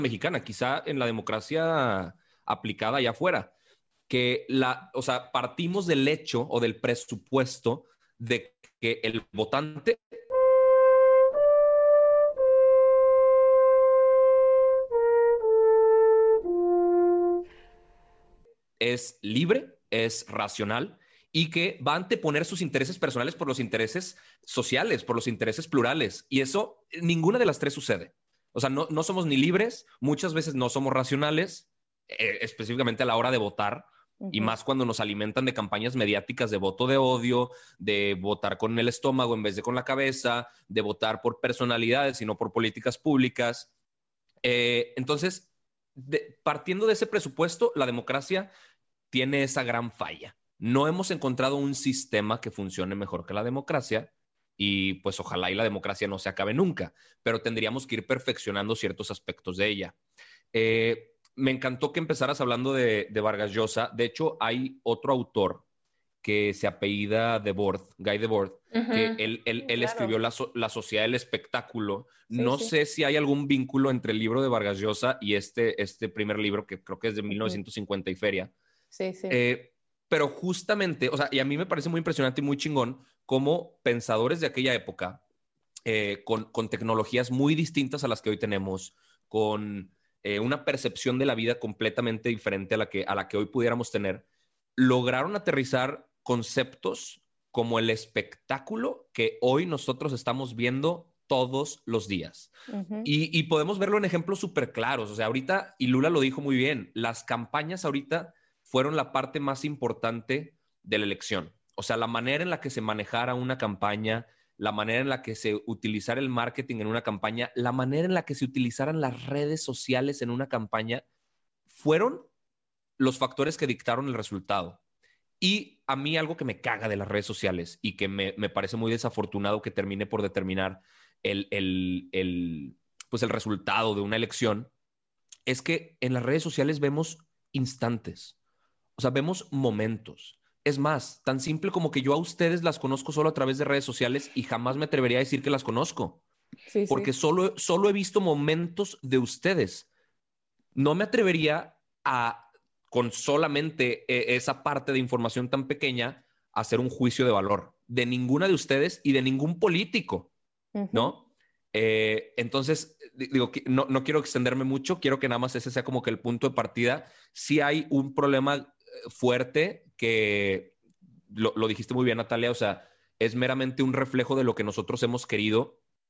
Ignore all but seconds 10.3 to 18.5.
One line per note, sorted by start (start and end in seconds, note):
10.30 11.32 C5
11.33 12.35 D5
12.37 14.90 C5
14.90 15.40 A#4
15.40 16.42 A4
16.43 17.45 F4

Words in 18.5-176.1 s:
es libre, es racional y que va a anteponer sus intereses personales por los intereses sociales, por los intereses plurales. Y eso, ninguna de las tres sucede. O sea, no, no somos ni libres, muchas veces no somos racionales eh, específicamente a la hora de votar. Y más cuando nos alimentan de campañas mediáticas de voto de odio, de votar con el estómago en vez de con la cabeza, de votar por personalidades y no por políticas públicas. Eh, entonces, de, partiendo de ese presupuesto, la democracia tiene esa gran falla. No hemos encontrado un sistema que funcione mejor que la democracia y pues ojalá y la democracia no se acabe nunca, pero tendríamos que ir perfeccionando ciertos aspectos de ella. Eh, me encantó que empezaras hablando de, de, Vargas Llosa. De hecho, hay otro autor que se apellida Debord, Guy Debord, que él, él, escribió la, Sociedad del Espectáculo. no sé si hay algún vínculo entre el libro de Vargas Llosa y este, este primer libro, que creo que es de 1950 y feria. Sí, sí. Eh, pero justamente, o sea, y a mí me parece muy impresionante y muy chingón cómo pensadores de aquella época, eh, con, con, tecnologías muy distintas a las que hoy tenemos, con eh, una percepción de la vida completamente diferente a la, que, a la que hoy pudiéramos tener, lograron aterrizar conceptos como el espectáculo que hoy nosotros estamos viendo todos los días. y, podemos verlo en ejemplos súper claros. O sea, ahorita, y Lula lo dijo muy bien, las campañas ahorita fueron la parte más importante de la elección. O sea, la manera en la que se manejara una campaña, la manera en la que se utilizara el marketing en una campaña, la manera en la que se utilizaran las redes sociales en una campaña, fueron los factores que dictaron el resultado. Y a mí algo que me caga de las redes sociales y que me, parece muy desafortunado que termine por determinar el, el, pues el resultado de una elección es que en las redes sociales vemos instantes, o sea, vemos momentos. Es más, tan simple como que yo a ustedes las conozco solo a través de redes sociales y jamás me atrevería a decir que las conozco. porque Solo, solo he visto momentos de ustedes. No me atrevería a con solamente eh, esa parte de información tan pequeña hacer un juicio de valor de ninguna de ustedes y de ningún político, ¿no? Eh, entonces, digo, no, no quiero extenderme mucho, quiero que nada más ese sea como que el punto de partida. Si hay un problema fuerte que lo, lo, dijiste muy bien, Natalia, o sea, es meramente un reflejo de lo que nosotros hemos querido,